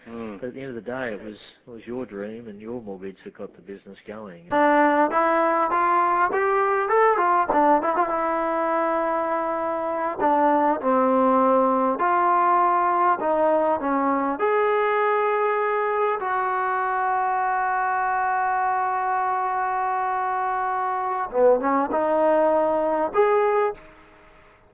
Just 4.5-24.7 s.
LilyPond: \new Staff \with { instrumentName = "trombone" } { \time 4/4 \tempo 4 = 100 d'4 e'4 f'4 g'4 | a'8 f'8 d'8 e'16 f'16 e'2~ | e'4. d'4 c'4.~ | c'8 f'2 dis'4 cis'8~ |
cis'8 gis'2. fis'8~ | fis'1~ | fis'1 | b8 cis'8 dis'2 gis'4 | }